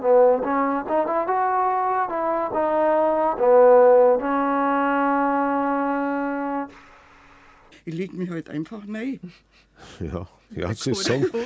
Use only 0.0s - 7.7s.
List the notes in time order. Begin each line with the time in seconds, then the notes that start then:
0.00 B3
0.43 C#4
0.88 D#4
1.06 E4
1.27 F#4
2.09 E4
2.53 D#4
3.38 B3
4.19 C#4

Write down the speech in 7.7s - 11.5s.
Ich lege mich halt einfach rein. Ja, ja, Sie sagen,